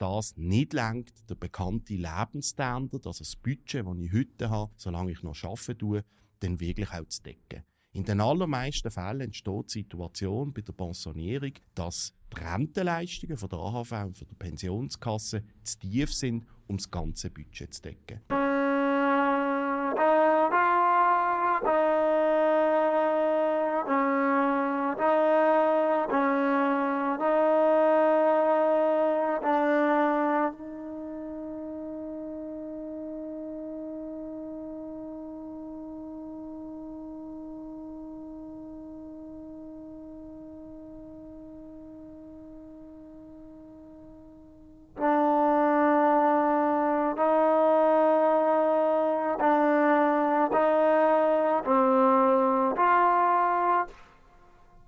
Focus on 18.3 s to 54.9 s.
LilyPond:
\new Staff \with { instrumentName = "trombone" } { \time 4/4 \tempo 4 = 54 cis'4. dis'8 f'4 dis'4~ | dis'4 cis'4 dis'4 cis'4 | dis'2 d'4 dis'4~ | dis'1~ |
dis'1~ | dis'1 | d'2 dis'2 | d'4 dis'4 c'4 f'4 | }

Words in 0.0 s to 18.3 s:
das nicht lenkt, der bekannte Lebensstandard, also das Budget, das ich heute habe, solange ich noch arbeiten tue, dann wirklich auch zu decken. In den allermeisten Fällen entsteht die Situation bei der Pensionierung, dass die Rentenleistungen von der AHV und von der Pensionskasse zu tief sind, um das ganze Budget zu decken.